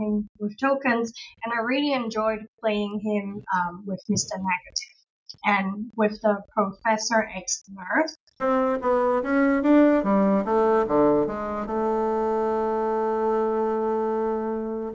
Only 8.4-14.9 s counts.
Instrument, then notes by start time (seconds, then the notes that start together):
bassoon
8.40 C4
8.81 B3
9.22 C#4
9.62 D4
10.03 G3
10.44 A3
10.87 D3
11.27 G#3
11.66 A3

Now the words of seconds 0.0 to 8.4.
him with tokens, and I really enjoyed playing him um, with Mr. Negative and with the Professor X Nerf.